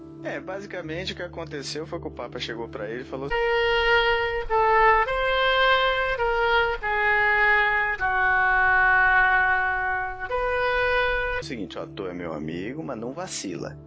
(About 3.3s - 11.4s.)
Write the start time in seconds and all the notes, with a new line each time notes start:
3.30 A#4
4.49 A4
5.06 C5
6.18 A#4
6.82 G#4
7.99 F#4
10.29 B4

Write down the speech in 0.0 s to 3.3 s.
É, basicamente o que aconteceu foi que o Papa chegou pra ele e falou o